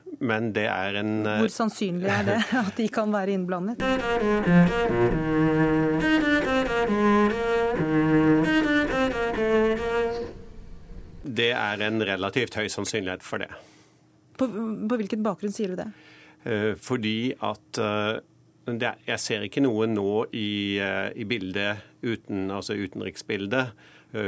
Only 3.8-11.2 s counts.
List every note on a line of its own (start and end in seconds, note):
3.80 3.99 C4
3.99 4.20 A#3
4.20 4.42 G#3
4.46 4.67 F3
4.67 4.89 A#3
4.89 5.11 A#2
5.12 6.00 D#3
6.00 6.21 D#4
6.21 6.43 D4
6.45 6.66 C4
6.66 6.87 A#3
6.87 7.30 G#3
7.30 7.75 A#3
7.79 8.44 D#3
8.44 8.64 D#4
8.64 8.86 D4
8.91 9.11 C4
9.11 9.33 A#3
9.36 9.76 A3
9.76 10.21 A#3